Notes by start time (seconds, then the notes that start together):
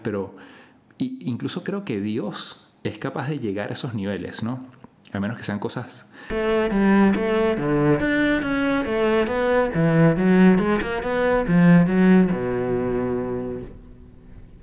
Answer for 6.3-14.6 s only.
6.30 A3
6.70 G3
7.15 A3
7.57 D3
7.99 D4
8.42 C#4
8.85 A3
9.26 B3
9.74 E3
10.16 F#3
10.58 G#3
10.81 A#3
11.02 B3
11.47 F3
11.86 F#3
12.31 B2